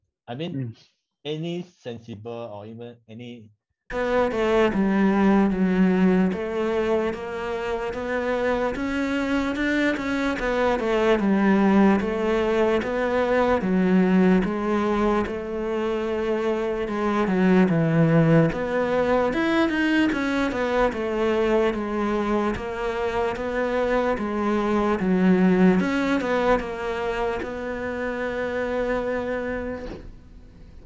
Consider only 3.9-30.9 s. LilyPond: \new Staff \with { instrumentName = "cello" } { \time 4/4 \tempo 4 = 74 b8 a8 g4 fis4 a4 | ais4 b4 cis'4 d'8 cis'8 | b8 a8 g4 a4 b4 | fis4 gis4 a2 |
gis8 fis8 e4 b4 e'8 dis'8 | cis'8 b8 a4 gis4 ais4 | b4 gis4 fis4 cis'8 b8 | ais4 b2. | }